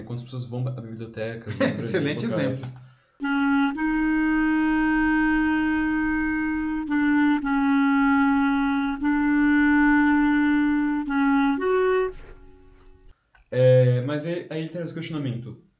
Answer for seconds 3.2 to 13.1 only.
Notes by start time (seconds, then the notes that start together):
3.20 C#4
3.75 D#4
6.87 D4
7.41 C#4
9.00 D4
11.06 C#4
11.57 F#4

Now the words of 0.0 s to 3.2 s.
Quantas pessoas vão à biblioteca? Excelente locais. exemplo.